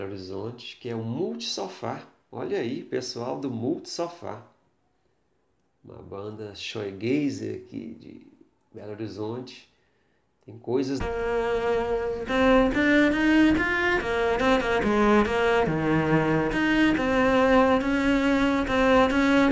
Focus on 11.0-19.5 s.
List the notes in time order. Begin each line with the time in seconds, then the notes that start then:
11.00 A#3
12.28 C4
12.74 D4
13.12 D#4
13.57 F4
14.00 A#3
14.40 C4
14.60 A#3
14.83 G#3
15.25 A#3
15.66 D#3
16.51 D#4
16.97 C4
17.81 C#4
18.67 C4
19.10 C#4